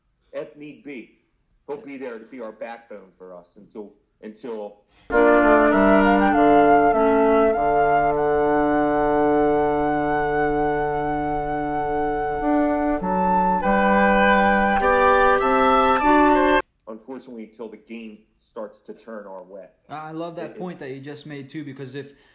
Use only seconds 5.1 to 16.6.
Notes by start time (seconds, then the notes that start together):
5.10 A#3 D4 F4 D5
5.42 A3
5.69 G3 A#4 E5
6.03 F5
6.19 G5
6.30 D3 A4 F5
6.93 A3 C#4 E5
7.52 D3 D4 F5
8.15 F#5
12.40 D4
13.00 F#3 A5
13.61 G3 B4 G5
14.79 B3 G4 D5
15.39 C4 E5 A5
15.99 D4 F#4 D5
16.34 C5